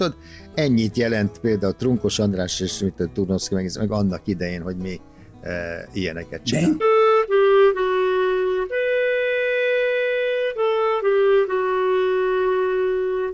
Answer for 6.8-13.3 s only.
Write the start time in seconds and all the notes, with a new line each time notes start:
6.80 A4
7.27 G4
7.73 F#4
8.69 B4
10.55 A4
11.02 G4
11.46 F#4